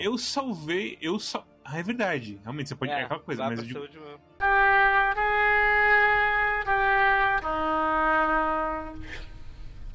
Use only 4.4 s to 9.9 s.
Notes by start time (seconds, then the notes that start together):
4.40 G4
5.15 G#4
6.65 G4
7.42 D#4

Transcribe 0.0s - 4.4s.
Eu salvei, eu sal... Ah, é verdade. Realmente, você pode. É, é aquela coisa, mas eu digo...